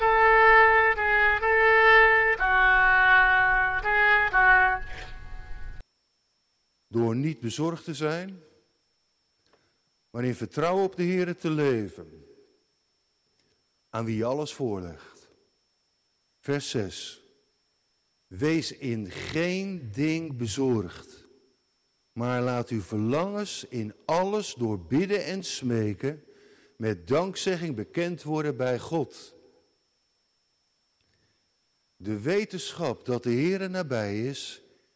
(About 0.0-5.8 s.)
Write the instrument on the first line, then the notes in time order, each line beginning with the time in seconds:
oboe
0.00 A4
0.96 G#4
1.41 A4
2.38 F#4
3.83 G#4
4.32 F#4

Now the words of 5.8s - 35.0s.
Door niet bezorgd te zijn, maar in vertrouwen op de Heer te leven. Aan wie alles voorlegt. Vers 6. Wees in geen ding bezorgd, maar laat uw verlangens in alles door bidden en smeken met dankzegging bekend worden bij God. De wetenschap dat de Heer nabij is,